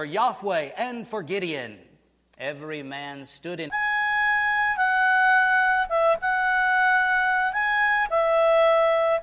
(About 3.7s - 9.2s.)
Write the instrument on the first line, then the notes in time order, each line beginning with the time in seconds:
clarinet
3.70 G#5
4.76 F#5
5.89 E5
6.21 F#5
7.52 G#5
8.10 E5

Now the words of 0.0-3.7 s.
Yahweh and for Gideon. Every man stood in